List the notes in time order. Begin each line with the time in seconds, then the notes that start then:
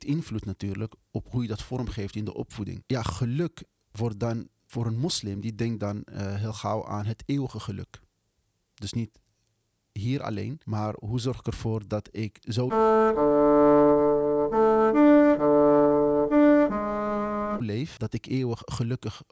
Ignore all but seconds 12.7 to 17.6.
12.70 A3
13.14 D3
14.51 A3
14.92 D4
15.37 D3
16.29 D4
16.69 G#3